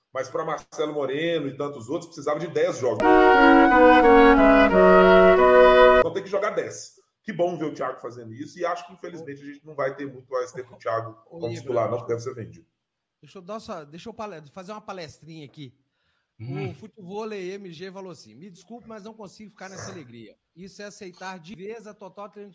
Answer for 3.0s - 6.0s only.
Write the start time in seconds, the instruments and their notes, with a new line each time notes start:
3.00 bassoon D#4, clarinet F#4, oboe A#4, flute F#5
3.33 bassoon C#4, clarinet E4
3.69 bassoon B3, clarinet D#4, oboe B4
4.01 bassoon A#3, clarinet C#4, oboe C#5
4.36 bassoon G#3, oboe B4, flute E5
4.69 bassoon F#3, clarinet F#4, oboe A#4, flute D#5
5.02 flute E5
5.36 bassoon B3, oboe B4, flute D#5